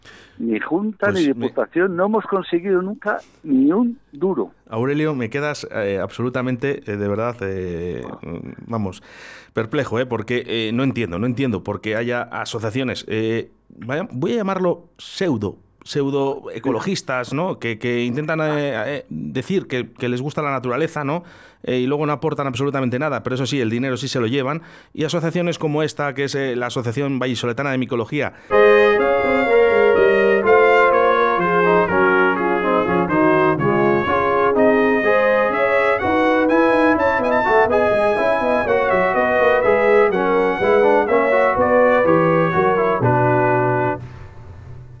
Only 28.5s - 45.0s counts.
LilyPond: <<
  \new Staff \with { instrumentName = "trumpet" } { \time 4/4 \tempo 4 = 124 dis''4 f''2 dis''4 | f''4 cis''4 c''4 ais'4 | gis'4. c''4 cis''4.~ | cis''8 dis''2 e''4 fis''8~ |
fis''8 gis''4 a''8 gis''16 a''8. gis''4~ | gis''4 fis''8 e''8 dis''4 e''4 | fis''2 e''4 d''4 | cis''2 b'2 | }
  \new Staff \with { instrumentName = "horn" } { \time 4/4 c''4 cis''2. | c''4. ais'8 gis'4 fis'4 | f'8 dis'8 f'8 fis'4 f'4 gis'8~ | gis'4. c''4 cis''4 b'8~ |
b'4. cis''8 dis''8 e''8 dis''4 | e''8 dis''8 cis''4 b'2 | ais'4 b'4 cis''4 b'4~ | b'4 ais'4 fis'2 | }
  \new Staff \with { instrumentName = "trombone" } { \time 4/4 gis'2 ais'2 | f'2~ f'8 dis'8 cis'4~ | cis'8 c'8 cis'8 dis'4 gis4 f'8~ | f'8 dis'4 gis'2 fis'8~ |
fis'8 e'2 fis'8 gis'4 | e'4 fis'2 gis'4 | cis'4 e'8 d'8 cis'8 fis'4. | g'4 fis'8 e'8 d'2 | }
  \new Staff \with { instrumentName = "tuba" } { \time 4/4 gis4 cis'8 c'8 ais8 gis8 g4 | a4 ais4 f4 fis4~ | fis4 f8 dis4 cis4 cis'8~ | cis'8 c'4 gis4 cis'4 dis'8~ |
dis'8 e'8 dis'8 cis'8 b8 a8 b8 gis8 | cis'8 b8 ais8 fis8 b8 ais8 gis4 | fis4 gis4 ais4 b4 | e4 fis4 b,2 | }
>>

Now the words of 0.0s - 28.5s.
ni Junta ni pues Diputación no hemos conseguido nunca ni un duro. Aurelio, me quedas eh, absolutamente, eh, de verdad, eh, vamos, perplejo, ¿eh? porque no entiendo, no entiendo porque haya asociaciones, voy a llamarlo pseudo pseudo ecologistas, ¿no? Que, intentan eh, eh, decir que, les gusta la naturaleza, ¿no? Eh, y luego no aportan absolutamente nada, pero eso sí, el dinero sí se lo llevan. Y asociaciones como esta, que es la Asociación Vallisoletana de Micología,